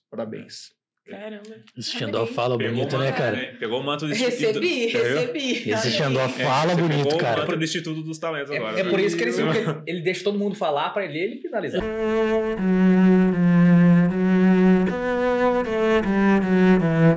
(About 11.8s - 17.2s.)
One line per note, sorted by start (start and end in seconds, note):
11.80 12.57 A3
12.57 13.32 F#3
13.32 14.09 F3
14.09 14.86 F#3
14.89 15.65 B3
15.65 16.03 A3
16.04 16.42 G3
16.42 16.80 F#3
16.80 17.16 E3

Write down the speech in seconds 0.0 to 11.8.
Parabéns. Caramba. Esse Xandó fala bonito, o né, cara? Pegou o manto do Recebi, Instituto- recebi. Esse Xandó aí. fala Você bonito, pegou o cara. manto do Instituto dos Talentos agora. É, né? por isso que ele, ele deixa todo mundo falar para ele, ele finalizar.